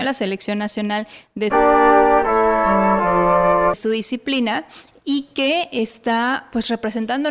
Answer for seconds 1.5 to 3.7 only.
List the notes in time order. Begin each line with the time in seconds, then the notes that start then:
1.50 A#3 D4 G4 D5
2.24 A3 E4 A4 C#5
2.64 G3
2.98 F3 F4 D5